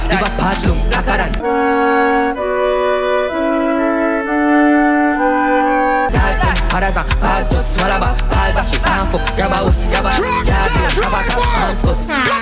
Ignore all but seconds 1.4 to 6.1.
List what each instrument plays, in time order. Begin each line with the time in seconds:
1.40 bassoon A#3, clarinet C#4, oboe C#5, flute F#5
2.34 bassoon B3, clarinet F#4, oboe B4, flute D5
3.28 bassoon C#4, clarinet E4, flute E5
3.77 oboe A4
4.21 clarinet D4, bassoon D4, flute F#5
5.16 bassoon B3, oboe B4, flute G5
5.64 oboe C#5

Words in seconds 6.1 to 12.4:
ties, and paras and bars, just swallow back, balls, and shit, and fuck, grab a house, grab a jab, grab a cup, and scuss. Come